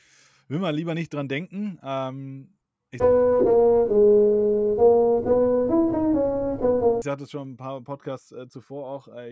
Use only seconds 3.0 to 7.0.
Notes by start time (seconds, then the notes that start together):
3.00 B3
3.45 A#3
3.88 G#3
4.77 A#3
5.25 B3
5.69 E4
5.92 D#4
6.13 C#4
6.61 B3
6.81 A#3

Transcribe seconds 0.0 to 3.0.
Will man lieber nicht dran denken. Ähm, ich